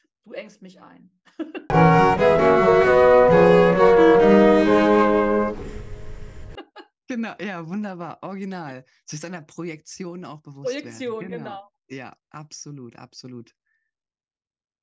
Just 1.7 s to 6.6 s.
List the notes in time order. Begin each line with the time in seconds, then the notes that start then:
1.70 E3 C#4 A#4 F#5
1.95 F#3
2.16 G#3 B3 G#4 E5
2.37 A#3 C#4 F#4
2.59 F#3 A#3
2.83 B3 D#5
3.28 F3 G#4 C#5
3.73 F#3 A#3 F#4
3.97 E4
4.18 G3 D#4 D#5
4.64 G#3 C5